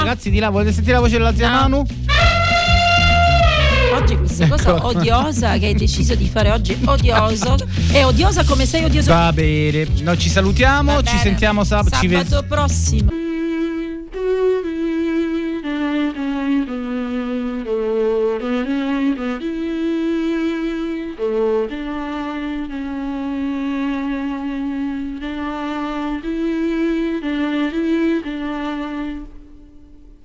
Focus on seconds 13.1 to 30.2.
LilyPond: \new Staff \with { instrumentName = "viola" } { \time 4/4 \tempo 4 = 119 e'2 fis'4 e'4~ | e'4 d'4 cis'4 b4~ | b4 a4. b8 cis'4 | b8 e'2.~ e'8 |
a4 d'2 cis'4~ | cis'1 | d'2 e'2 | d'4 e'4 d'2 | }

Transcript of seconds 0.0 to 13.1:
ragazzi di là, volete sentire la voce della zia No. Manu? Oggi questa cosa Ecco. odiosa che hai deciso di fare oggi, odioso. È odiosa come sei odioso. Va bene, noi ci salutiamo, Va ci bene. sentiamo sab- ci ve- sabato prossimo.